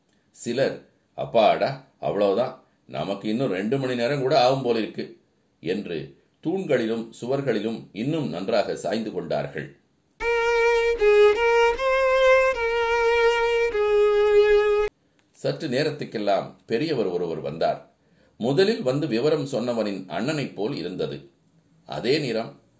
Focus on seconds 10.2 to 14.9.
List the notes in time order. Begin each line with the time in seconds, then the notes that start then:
10.20 A#4
10.99 G#4
11.35 A#4
11.77 C5
12.54 A#4
13.71 G#4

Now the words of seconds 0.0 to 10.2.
சிலர் அப்பாடா அவ்வளவுதான். நமக்கு இன்னும் ரெண்டு மணி நேரம் கூட ஆகும் போலிருக்கு என்று தூண்களிலும் சுவர்களிலும் இன்னும் நன்றாக சாய்ந்து கொண்டார்கள்.